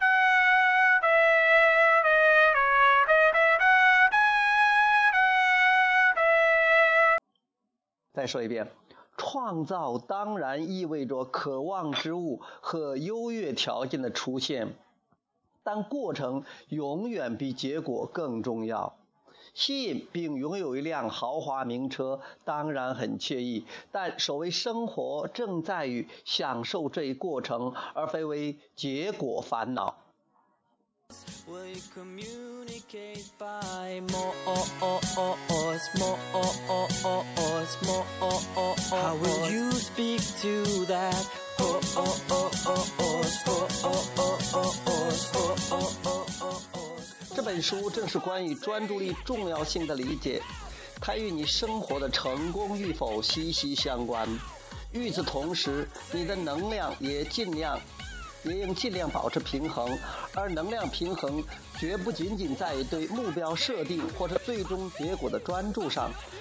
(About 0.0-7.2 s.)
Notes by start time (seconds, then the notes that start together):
0.00 F#5
1.01 E5
2.03 D#5
2.54 C#5
3.07 D#5
3.33 E5
3.59 F#5
4.11 G#5
5.12 F#5
6.15 E5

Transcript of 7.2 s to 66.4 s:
再说一遍，创造当然意味着渴望之物和优越条件的出现，但过程永远比结果更重要。吸引并拥有一辆豪华名车，当然很惬意。但所谓生活，正在于享受这一过程，而非为结果烦恼。本书正是关于专注力重要性的理解，它与你生活的成功与否息息相关。与此同时，你的能量也尽量。也应尽量保持平衡，而能量平衡绝不仅仅在于对目标设定或者最终结果的专注上。